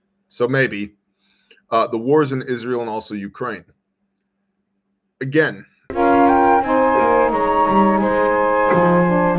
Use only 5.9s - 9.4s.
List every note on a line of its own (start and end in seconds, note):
5.90 6.61 C#4
5.90 6.59 F4
5.90 6.63 A#4
5.96 6.27 F5
6.27 6.61 G5
6.61 6.95 C4
6.61 9.02 D#4
6.61 7.30 C5
6.61 7.30 G#5
6.98 7.32 A#3
7.30 7.66 G#3
7.30 7.99 C#5
7.30 7.97 A#5
7.67 8.01 G3
7.97 8.70 G#3
7.97 9.38 C5
7.97 9.35 G#5
8.72 9.38 F3
9.06 9.38 D4